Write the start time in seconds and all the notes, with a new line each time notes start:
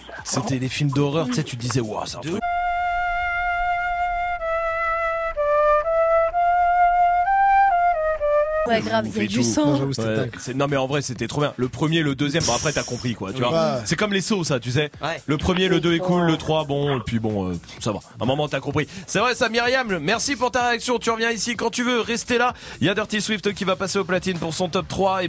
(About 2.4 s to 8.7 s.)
2.40 F5
4.39 E5
5.36 D5
5.83 E5
6.31 F5
7.24 G5
7.70 F5
7.93 D#5
8.19 D5
8.43 D#5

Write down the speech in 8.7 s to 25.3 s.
Ouais, grave, il y a et du sang. Non, Ouais, mais en vrai c'était trop bien. Le premier, le deuxième, bon après t'as compris quoi, tu vois. C'est comme les sauts ça, tu sais. Ouais. Le premier, le 2 est cool, le 3 bon, et puis bon, euh, ça va. À un moment t'as compris. C'est vrai ça Myriam, merci pour ta réaction, tu reviens ici quand tu veux, restez là. Il y a Dirty Swift qui va passer au platine pour son top 3 et